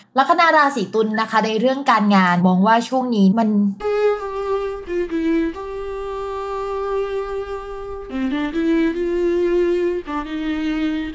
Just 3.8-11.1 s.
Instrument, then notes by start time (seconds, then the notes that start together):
viola
3.80 G#4
4.19 G4
4.87 F4
5.09 E4
5.54 G4
8.10 C4
8.31 D4
8.53 E4
8.94 F4
10.06 D4
10.25 D#4